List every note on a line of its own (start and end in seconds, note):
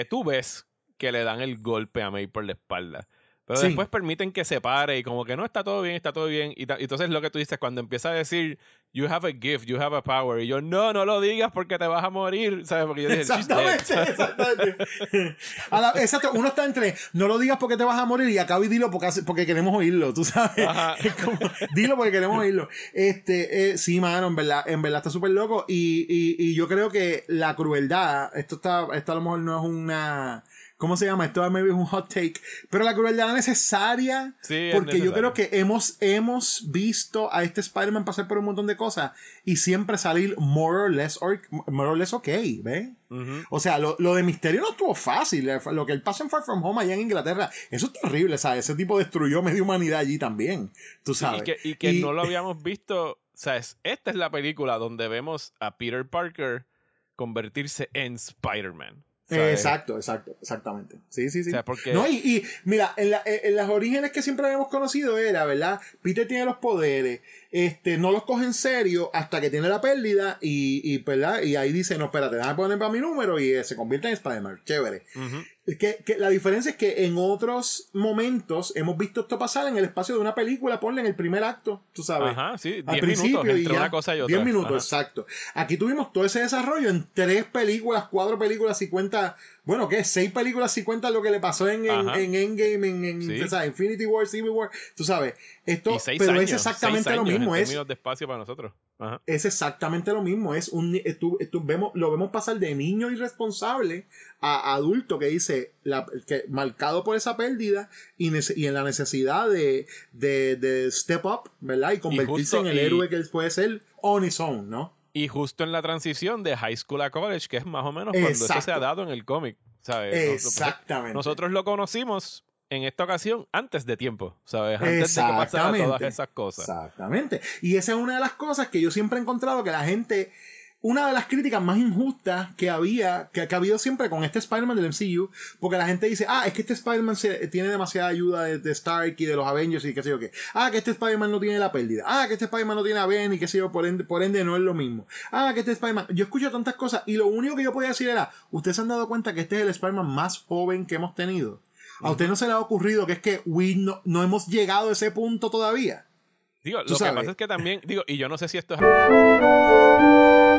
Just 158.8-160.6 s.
158.80 159.07 A3
158.80 159.10 F#4
158.80 159.40 A4
158.80 159.10 D5
159.07 159.37 C4
159.07 159.39 E4
159.07 159.40 E5
159.37 159.67 B3
159.37 160.58 D4
159.37 159.69 D5
159.37 159.98 F#5
159.67 159.97 A3
159.67 159.99 C5
159.98 160.58 D4
159.98 160.58 B4
159.98 160.58 G5